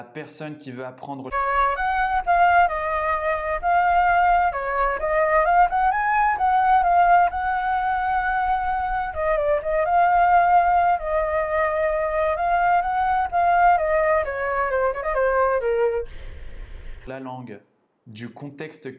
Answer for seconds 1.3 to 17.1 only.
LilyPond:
\new Staff \with { instrumentName = "flute" } { \time 4/4 \tempo 4 = 130 cis''4 fis''4 f''4 dis''4~ | dis''4 f''2 cis''4 | dis''4 f''8 fis''8 gis''4 fis''4 | f''4 fis''2.~ |
fis''4 dis''8 d''8 dis''8 f''4.~ | f''4 dis''2. | f''4 fis''4 f''4 dis''4 | cis''4 c''8 cis''16 dis''16 c''4 ais'4 | }